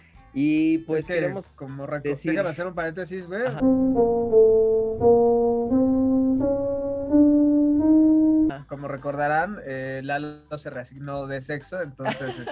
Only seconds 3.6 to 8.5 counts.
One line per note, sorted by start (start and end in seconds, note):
3.60 3.95 C4
3.95 4.29 A#3
4.30 5.00 A3
5.00 5.70 A#3
5.70 6.39 C4
6.40 7.09 C#4
7.09 7.79 D4
7.79 8.49 D#4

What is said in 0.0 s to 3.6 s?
Y pues Es que, queremos... Como decir- Déjame hacer un paréntesis, güey.